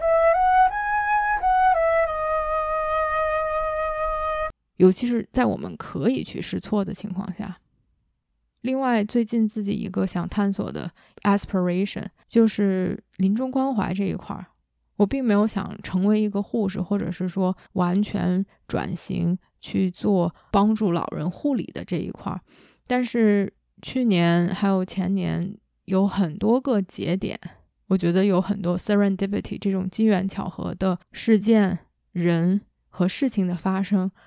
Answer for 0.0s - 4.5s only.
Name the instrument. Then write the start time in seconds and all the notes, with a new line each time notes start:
flute
0.00 E5
0.33 F#5
0.69 G#5
1.40 F#5
1.74 E5
2.06 D#5